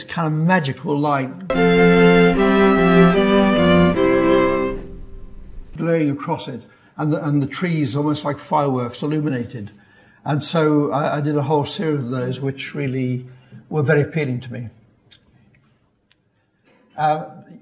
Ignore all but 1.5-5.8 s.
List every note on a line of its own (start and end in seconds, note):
1.50 2.33 F3
1.50 3.10 C4
1.50 2.35 A4
1.50 2.34 F5
2.35 2.76 G3
2.35 3.55 G4
2.35 3.14 E5
2.76 3.14 F3
3.14 3.54 G3
3.14 3.94 B3
3.14 3.94 D5
3.56 3.95 F2
3.56 3.94 F4
3.94 4.75 C3
3.94 4.76 G3
3.94 4.74 E4
3.94 4.76 C5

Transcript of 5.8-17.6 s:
glowing across it and the, and the trees almost like fireworks illuminated. And so I, I did a whole series of those which really were very appealing to me. Uh,